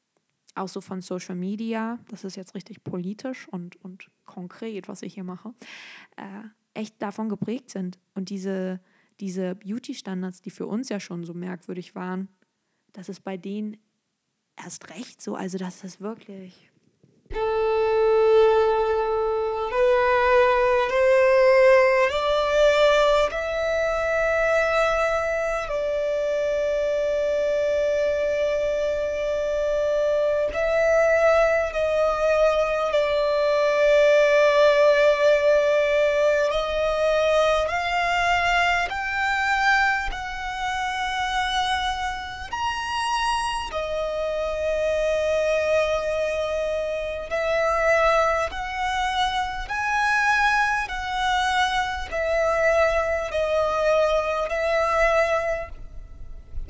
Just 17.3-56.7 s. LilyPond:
\new Staff \with { instrumentName = "violin" } { \time 4/4 \tempo 4 = 50 a'2 b'4 c''4 | d''4 e''2 d''4~ | d''2. e''4 | dis''4 d''2. |
dis''4 f''4 g''4 fis''4~ | fis''4 ais''4 dis''2~ | dis''4 e''4 fis''4 gis''4 | fis''4 e''4 dis''4 e''4 | }